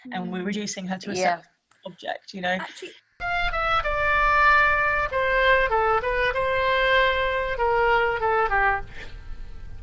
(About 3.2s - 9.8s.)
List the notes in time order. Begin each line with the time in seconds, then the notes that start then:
3.20 F5
3.52 E5
3.83 D5
5.11 C5
5.69 A4
6.02 B4
6.34 C5
7.58 A#4
8.20 A4
8.49 G4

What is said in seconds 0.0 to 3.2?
and we're mm. reducing her to a yeah. object you know actually